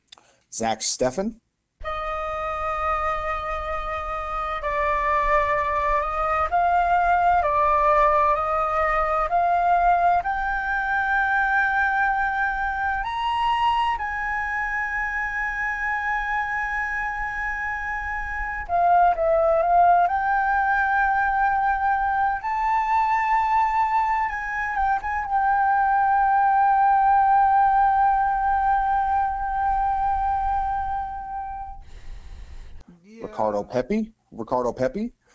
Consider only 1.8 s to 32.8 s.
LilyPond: \new Staff \with { instrumentName = "flute" } { \time 4/4 \tempo 4 = 64 dis''2. d''4~ | d''8 dis''8 f''4 d''4 dis''4 | f''4 g''2. | ais''4 gis''2.~ |
gis''2 f''8 e''8 f''8 g''8~ | g''2 a''2 | gis''8 g''16 gis''16 g''2.~ | g''1 | }